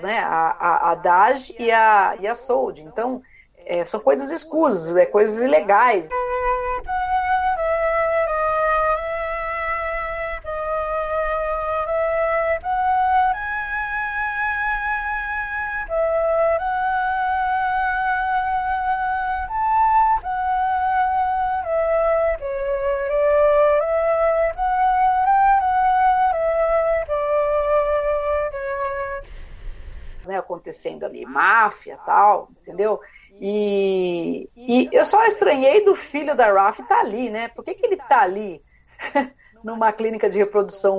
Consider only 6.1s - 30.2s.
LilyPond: \new Staff \with { instrumentName = "flute" } { \time 4/4 \tempo 4 = 83 b'4 fis''4 e''4 dis''4 | e''2 dis''2 | e''4 fis''4 gis''2~ | gis''4. e''4 fis''4.~ |
fis''2~ fis''8 a''4 fis''8~ | fis''4. e''4 cis''4 d''8~ | d''8 e''4 fis''4 g''8 fis''4 | e''4 d''2 cis''4 | }